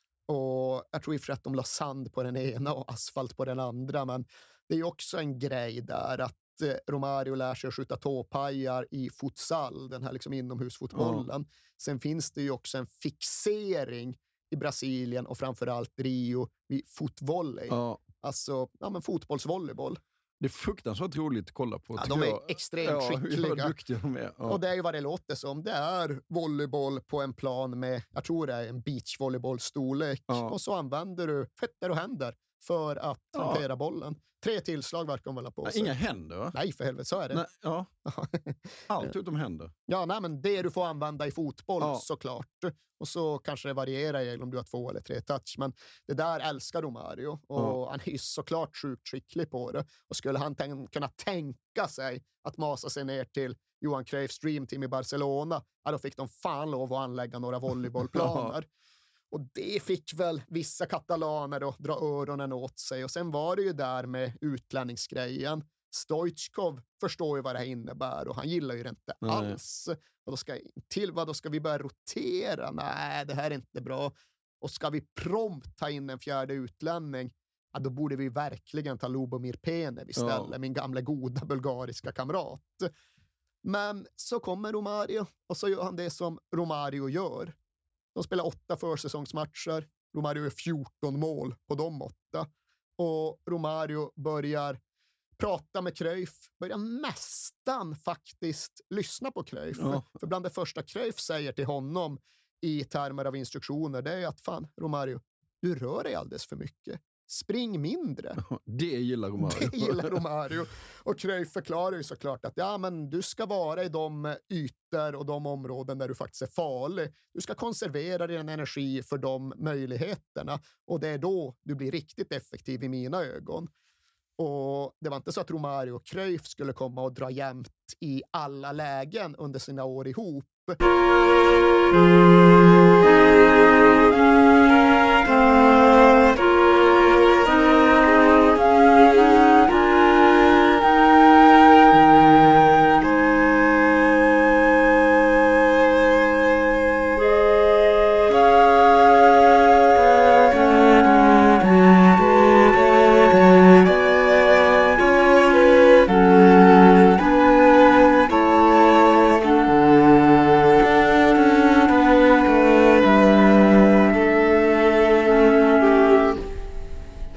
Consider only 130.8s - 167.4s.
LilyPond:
<<
  \new Staff \with { instrumentName = "flute" } { \time 4/4 \tempo 4 = 54 cis''4 c''4 dis''4 f''4~ | f''4 cis''4 dis''4 f''8 fis''8 | gis''4 g''2 gis''4~ | gis''2~ gis''8. dis''4 f''16~ |
f''4.~ f''16 fis''4 a''4~ a''16~ | a''8. gis''2 fis''4 gis''16~ | gis''8. a''4 fis''2~ fis''16~ | fis''4 e''2. | }
  \new Staff \with { instrumentName = "violin" } { \time 4/4 ais'4 gis'2~ gis'8 ais'8 | c''4 ais'4. gis'4. | ais'2. c''4~ | c''2.~ c''8. cis''16~ |
cis''2.~ cis''16 b'8 cis''16~ | cis''8. d''4 cis''8 b'8 a'4 b'16~ | b'8. cis''4 a'2~ a'16 | b'2 a'4. g'8 | }
  \new Staff \with { instrumentName = "clarinet" } { \time 4/4 f'2 dis'4 cis'4 | c'4 f'4 dis'4 cis'8 dis'8 | f'4 dis'2.~ | dis'2~ dis'8. gis'4~ gis'16~ |
gis'4.~ gis'16 cis'4 fis'4~ fis'16~ | fis'4.~ fis'16 f'4 cis'4 d'16~ | d'8. e'4 d'2~ d'16~ | d'2. cis'4 | }
  \new Staff \with { instrumentName = "cello" } { \time 4/4 ais4 f4 c'4 cis'4 | a4 ais4 c'4 cis'4 | d'4 dis'4 dis4 gis4~ | gis2.~ gis8. cis'16~ |
cis'4~ cis'16 b8 a8 gis8 fis8 gis8 a16~ | a16 fis8 b4 cis'4 fis4 b16~ | b8. a4~ a16 d4 d'8 cis'8 | b8 a8 g4 a2 | }
>>